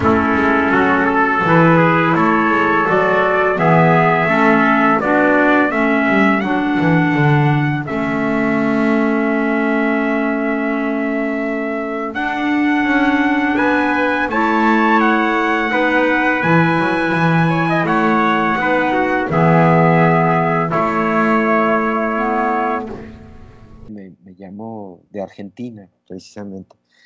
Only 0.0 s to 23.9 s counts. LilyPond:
<<
  \new Staff \with { instrumentName = "trumpet" } { \time 4/4 \tempo 4 = 84 a'2 b'4 cis''4 | d''4 e''2 d''4 | e''4 fis''2 e''4~ | e''1~ |
e''4 fis''2 gis''4 | a''4 fis''2 gis''4~ | gis''4 fis''2 e''4~ | e''4 cis''2. | }
  \new Staff \with { instrumentName = "trumpet" } { \time 4/4 e'4 fis'8 a'4 gis'8 a'4~ | a'4 gis'4 a'4 fis'4 | a'1~ | a'1~ |
a'2. b'4 | cis''2 b'2~ | b'8 cis''16 dis''16 cis''4 b'8 fis'8 gis'4~ | gis'4 e'2. | }
  \new Staff \with { instrumentName = "clarinet" } { \time 4/4 cis'2 e'2 | fis'4 b4 cis'4 d'4 | cis'4 d'2 cis'4~ | cis'1~ |
cis'4 d'2. | e'2 dis'4 e'4~ | e'2 dis'4 b4~ | b4 a2 b4 | }
  \new Staff \with { instrumentName = "double bass" } { \time 4/4 a8 gis8 fis4 e4 a8 gis8 | fis4 e4 a4 b4 | a8 g8 fis8 e8 d4 a4~ | a1~ |
a4 d'4 cis'4 b4 | a2 b4 e8 fis8 | e4 a4 b4 e4~ | e4 a2. | }
>>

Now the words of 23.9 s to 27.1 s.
me, me, llamó de Argentina, precisamente,